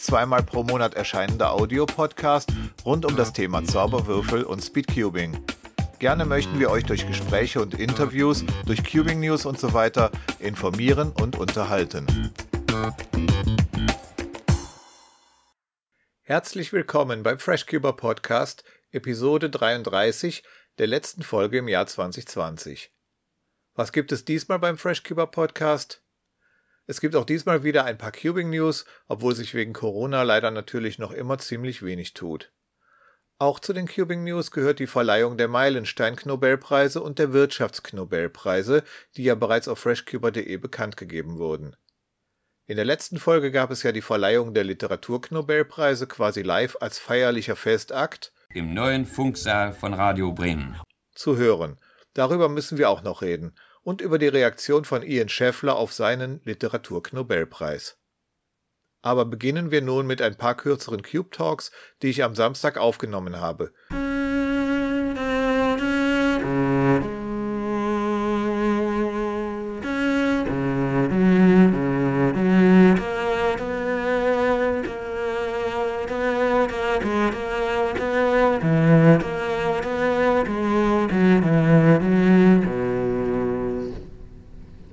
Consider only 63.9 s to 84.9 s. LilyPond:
\new Staff \with { instrumentName = "cello" } { \time 4/4 \tempo 4 = 96 cis'2 c'4 cis'4 | cis4 gis2.~ | gis4. cis'4 cis4 fis8~ | fis8 cis4 fis4 ais4 b8~ |
b4. ais2 b8~ | b8 ais8 gis8 ais4 b4 e8~ | e8 ais4 b4 gis4 fis8 | e4 fis4 b,2 | }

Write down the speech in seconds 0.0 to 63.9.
zweimal pro Monat erscheinender Audiopodcast rund um das Thema Zauberwürfel und Speedcubing. Gerne möchten wir euch durch Gespräche und Interviews, durch Cubing News und so weiter informieren und unterhalten. Herzlich willkommen beim FreshCuber Podcast, Episode 33 der letzten Folge im Jahr 2020. Was gibt es diesmal beim FreshCuber Podcast? Es gibt auch diesmal wieder ein paar Cubing News, obwohl sich wegen Corona leider natürlich noch immer ziemlich wenig tut. Auch zu den Cubing News gehört die Verleihung der Meilenstein-Knobelpreise und der Wirtschaftsknobelpreise, die ja bereits auf freshcuber.de bekannt gegeben wurden. In der letzten Folge gab es ja die Verleihung der Literaturknobelpreise quasi live als feierlicher Festakt im neuen Funksaal von Radio Bremen. Zu hören. Darüber müssen wir auch noch reden. Und über die Reaktion von Ian Scheffler auf seinen Literaturknobelpreis. Aber beginnen wir nun mit ein paar kürzeren Cube Talks, die ich am Samstag aufgenommen habe.